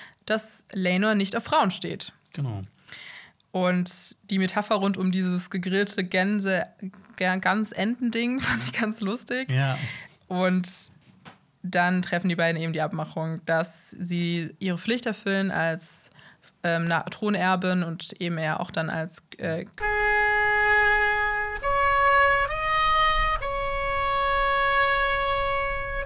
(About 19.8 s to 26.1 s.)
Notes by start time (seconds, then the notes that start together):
19.80 G#4
21.62 C#5
22.48 D#5
23.41 C#5